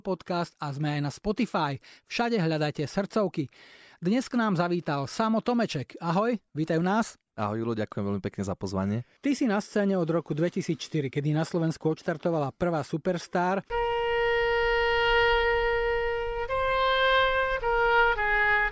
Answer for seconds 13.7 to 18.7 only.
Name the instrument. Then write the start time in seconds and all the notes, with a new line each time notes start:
oboe
13.70 A#4
16.48 C5
17.61 A#4
18.16 G#4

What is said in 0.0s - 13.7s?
Podcast a sme aj na Spotify. Všade hľadajte srdcovky. Dnes k nám zavítal Samo Tomeček. Ahoj, vítajú nás. Ahoj Julo, ďakujem veľmi pekne za pozvanie. Ty si na scéne od roku 2004, kedy na Slovensku odštartovala prvá Superstar.